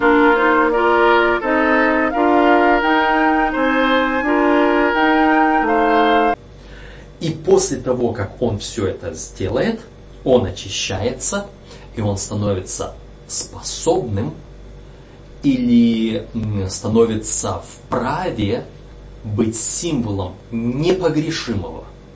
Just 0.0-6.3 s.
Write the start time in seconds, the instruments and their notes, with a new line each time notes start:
0.00 bassoon A#3, clarinet D4, oboe F4, flute A#4
0.35 clarinet D#4, flute C5
0.70 clarinet F4, oboe A#4, flute D5
1.40 bassoon C4, clarinet D#4, oboe A4, flute D#5
2.09 bassoon D4, clarinet F4, oboe A#4, flute F5
2.81 clarinet D#4, bassoon D#4, flute G5
3.52 bassoon C4, oboe C5, flute G#5
4.22 bassoon D4, clarinet F4, oboe A#4
4.93 bassoon D#4, clarinet D#4, flute G5
5.61 bassoon A3, oboe C5, flute F5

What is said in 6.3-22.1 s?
И после того, как он все это сделает, он очищается, и он становится способным или становится вправе быть символом непогрешимого